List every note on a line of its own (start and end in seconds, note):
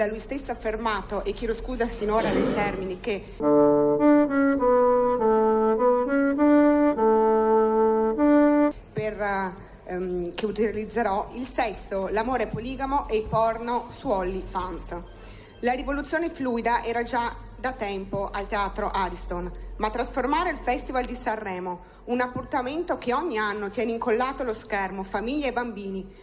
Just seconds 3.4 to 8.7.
3.40 3.98 D3
3.98 4.27 D4
4.27 4.57 C#4
4.58 5.18 B3
5.18 5.76 A3
5.76 6.05 B3
6.05 6.35 C#4
6.36 6.96 D4
6.96 8.14 A3
8.16 8.71 D4